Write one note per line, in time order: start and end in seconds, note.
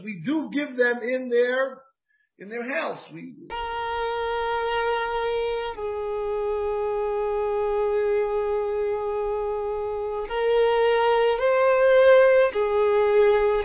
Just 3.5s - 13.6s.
3.50 5.75 A#4
5.75 10.28 G#4
10.28 11.38 A#4
11.38 12.52 C5
12.53 13.64 G#4